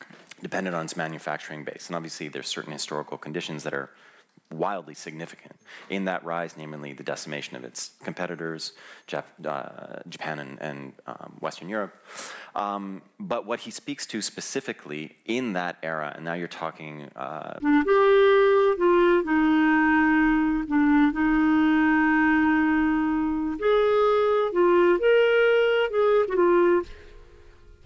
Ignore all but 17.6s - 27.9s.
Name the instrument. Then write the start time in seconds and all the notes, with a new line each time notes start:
clarinet
17.60 D4
17.84 G4
18.76 F4
19.23 D#4
20.67 D4
21.12 D#4
23.59 G#4
24.52 F4
24.98 A#4
25.90 G#4
26.28 F#4
26.35 F4